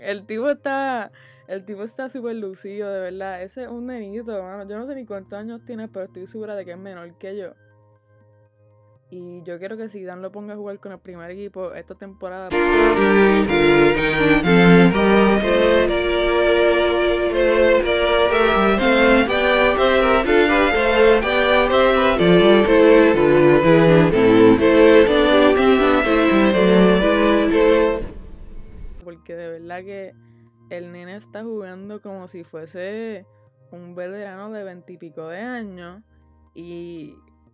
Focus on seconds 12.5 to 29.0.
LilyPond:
<<
  \new Staff \with { instrumentName = "violin" } { \time 4/4 \tempo 4 = 124 ais'2 f''4 g''4 | f''4 dis''2 d''4~ | d''2 c''4 d''4 | e''4 f''4 g''4 e''4 |
f''2 g''4 e''4 | d''4 c''4 b'2 | a'4 c''4 d''4 e''4~ | e''4 d''2 c''4 | }
  \new Staff \with { instrumentName = "violin" } { \time 4/4 f'4 g'4 ais'2 | a'4 ais'4 c''4 ais'4~ | ais'2 c''4 ais'4~ | ais'4 c''4 d''4 c''8 ais'8 |
a'8 b'8 c''4 d''4 c''8 b'8 | a'2. gis'4 | e'4 a'4. g'4. | c''2 b'4 a'4 | }
  \new Staff \with { instrumentName = "viola" } { \time 4/4 d'4. dis'8 f'4 dis'8 d'8 | c'4 g'4 f'2~ | f'1 | g'4 c'4 g'2 |
f'8 g'8 a'4 g'2 | f'4 e'4 f'4 e'8 d'8 | c'4 e'4 d'4 c'8 d'8 | e'4 a4 e'2 | }
  \new Staff \with { instrumentName = "cello" } { \time 4/4 ais8 a8 g4 d4 dis4 | f4 g4 a4 ais4~ | ais2 a4 ais4 | a8 g8 a4 b4 c'4 |
d'4 a4 b4 c'4 | f8 g8 a4 d4 e4 | a,4 a4 b4 c'8 b8 | a8 g8 fis4 gis4 a4 | }
>>